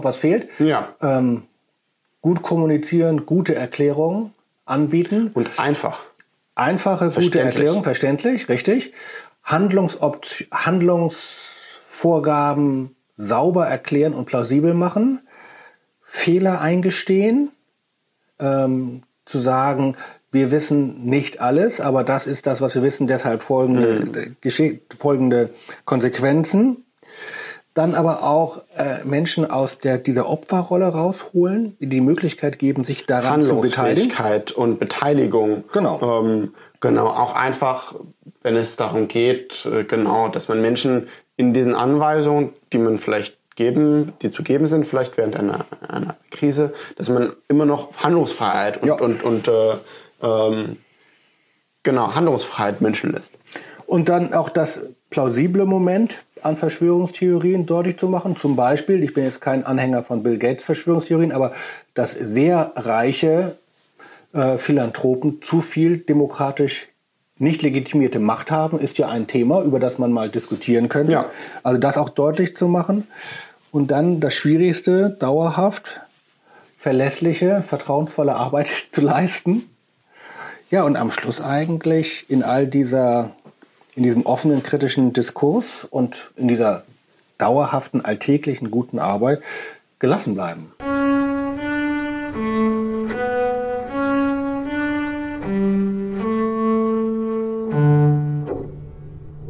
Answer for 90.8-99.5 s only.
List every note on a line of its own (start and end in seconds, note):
90.80 91.57 C#4
91.57 92.33 D4
92.34 93.11 A3
93.12 93.88 B3
93.88 94.65 C#4
94.65 95.42 D4
95.43 96.20 G3
96.20 97.72 A3
97.72 98.49 D3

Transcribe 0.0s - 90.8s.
ob was fehlt. Ja. Ähm, gut kommunizieren, gute Erklärungen anbieten. Und einfach. Einfache, gute Erklärung, verständlich, richtig. Handlungsopt Handlungsvorgaben sauber erklären und plausibel machen. Fehler eingestehen. Ähm, zu sagen, wir wissen nicht alles, aber das ist das, was wir wissen, deshalb folgende, mhm. folgende Konsequenzen dann aber auch äh, Menschen aus der, dieser Opferrolle rausholen, die Möglichkeit geben, sich daran zu beteiligen. und Beteiligung. Genau. Ähm, genau, auch einfach, wenn es darum geht, äh, genau, dass man Menschen in diesen Anweisungen, die man vielleicht geben, die zu geben sind, vielleicht während einer, einer Krise, dass man immer noch Handlungsfreiheit und, ja. und, und äh, ähm, genau, Handlungsfreiheit Menschen lässt. Und dann auch das plausible Moment, an Verschwörungstheorien deutlich zu machen. Zum Beispiel, ich bin jetzt kein Anhänger von Bill Gates Verschwörungstheorien, aber dass sehr reiche äh, Philanthropen zu viel demokratisch nicht legitimierte Macht haben, ist ja ein Thema, über das man mal diskutieren könnte. Ja. Also das auch deutlich zu machen. Und dann das Schwierigste, dauerhaft verlässliche, vertrauensvolle Arbeit zu leisten. Ja, und am Schluss eigentlich in all dieser in diesem offenen kritischen Diskurs und in dieser dauerhaften, alltäglichen, guten Arbeit gelassen bleiben.